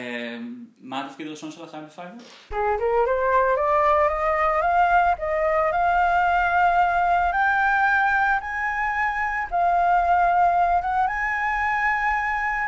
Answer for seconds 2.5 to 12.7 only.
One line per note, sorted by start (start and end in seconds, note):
2.51 2.78 G#4
2.79 3.06 A#4
3.06 3.56 C5
3.56 4.08 D5
4.08 4.61 D#5
4.61 5.15 F5
5.18 5.71 D#5
5.72 7.32 F5
7.32 8.39 G5
8.40 9.47 G#5
9.50 10.81 F5
10.81 11.07 F#5
11.07 12.67 G#5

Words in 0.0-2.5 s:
מה התפקיד הראשון שלך היה בפייבר?